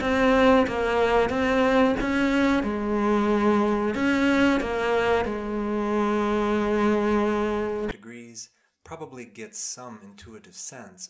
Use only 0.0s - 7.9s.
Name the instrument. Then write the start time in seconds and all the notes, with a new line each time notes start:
cello
0.00 C4
0.67 A#3
1.29 C4
2.00 C#4
2.63 G#3
3.94 C#4
4.60 A#3
5.24 G#3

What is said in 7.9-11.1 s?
degrees probably gets some intuitive sense